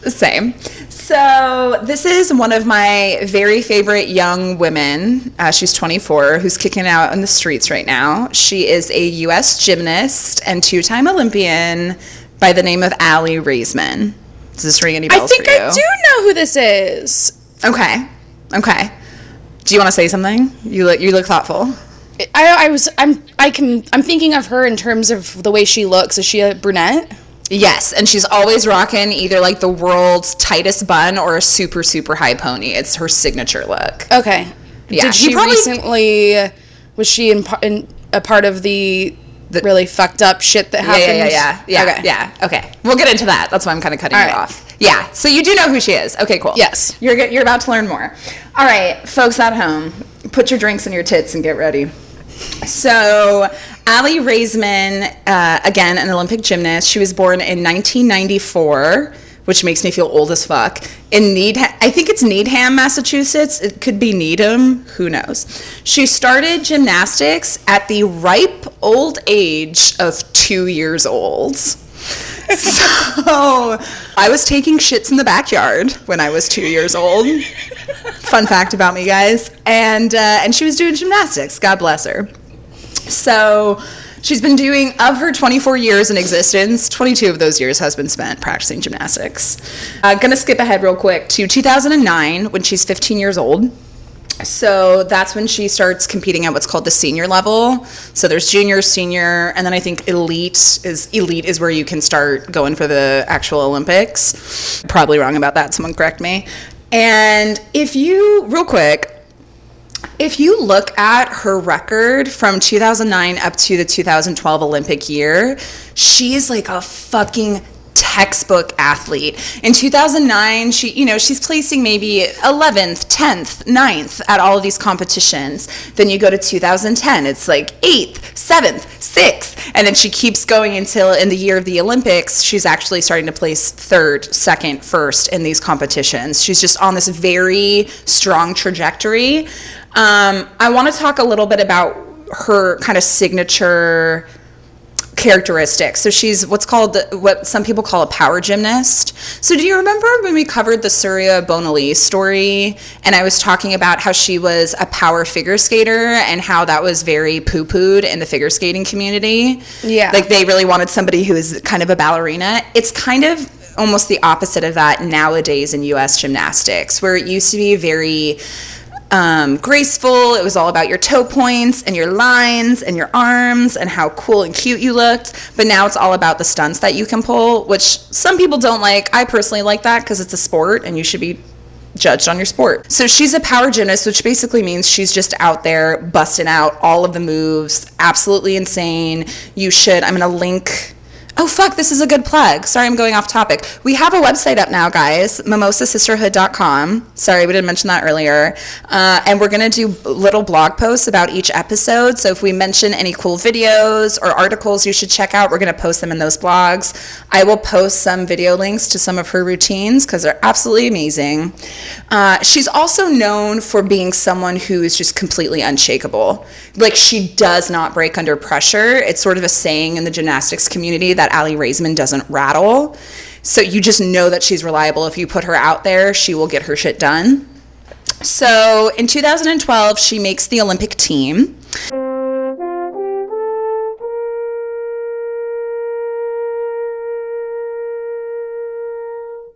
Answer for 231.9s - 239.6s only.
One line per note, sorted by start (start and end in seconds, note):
231.90 232.57 C4
232.57 232.92 F4
232.94 233.28 G4
233.28 233.98 A4
234.00 239.56 A#4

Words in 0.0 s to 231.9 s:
Same. So this is one of my very favorite young women. Uh, she's 24, who's kicking out on the streets right now. She is a U.S. gymnast and two-time Olympian by the name of Aly Raisman. Does this ring any bells I think for you? I do know who this is. Okay. Okay. Do you want to say something? You look you look thoughtful. I, I was I'm I can I'm thinking of her in terms of the way she looks. Is she a brunette? Yes, and she's always rocking either like the world's tightest bun or a super super high pony. It's her signature look. Okay. Yeah, Did she probably- recently? Was she in, in a part of the, The- really fucked up shit that happened? yeah, yeah, yeah, yeah, Okay. yeah. Okay, we'll get into that. That's why I'm kind of cutting All you right. off. Yeah, so you do know who she is. Okay, cool. Yes. you're you're about to learn more. All right, folks at home, put your drinks in your tits and get ready. So, Aly Raisman, uh, again, an Olympic gymnast. She was born in 1994, which makes me feel old as fuck. In Needham, I think it's Needham, Massachusetts. It could be Needham. Who knows? She started gymnastics at the ripe old age of two years old. So, I was taking shits in the backyard when I was two years old. Fun fact about me, guys. And uh, and she was doing gymnastics. God bless her. So She's been doing, of her 24 years in existence, 22 of those years has been spent practicing gymnastics. Uh, gonna skip ahead real quick to 2009 when she's 15 years old. So that's when she starts competing at what's called the senior level. So there's junior, senior, and then I think elite is elite is where you can start going for the actual Olympics. Probably wrong about that. Someone correct me. And if you real quick, if you look at her record from 2009 up to the 2012 Olympic year, she's like a fucking textbook athlete. In 2009, she, you know, she's placing maybe 11th, 10th, 9th at all of these competitions. Then you go to 2010, it's like 8th, 7th, 6th, and then she keeps going until in the year of the Olympics, she's actually starting to place third, second, first in these competitions. She's just on this very strong trajectory. Um, I want to talk a little bit about her kind of signature characteristics. So she's what's called what some people call a power gymnast. So do you remember when we covered the Surya Bonaly story and I was talking about how she was a power figure skater and how that was very poo-pooed in the figure skating community? Yeah. Like they really wanted somebody who is kind of a ballerina. It's kind of almost the opposite of that nowadays in US gymnastics where it used to be very um, graceful. It was all about your toe points and your lines and your arms and how cool and cute you looked. But now it's all about the stunts that you can pull, which some people don't like. I personally like that because it's a sport and you should be judged on your sport. So she's a power gymnast, which basically means she's just out there busting out all of the moves. Absolutely insane. You should, I'm going to link Oh, fuck, this is a good plug. Sorry, I'm going off topic. We have a website up now, guys, mimosasisterhood.com. Sorry, we didn't mention that earlier. Uh, and we're going to do little blog posts about each episode. So if we mention any cool videos or articles you should check out, we're going to post them in those blogs. I will post some video links to some of her routines because they're absolutely amazing. Uh, she's also known for being someone who is just completely unshakable. Like, she does not break under pressure. It's sort of a saying in the gymnastics community that that Aly Raisman doesn't rattle. So you just know that she's reliable. If you put her out there, she will get her shit done. So in 2012, she makes the Olympic team.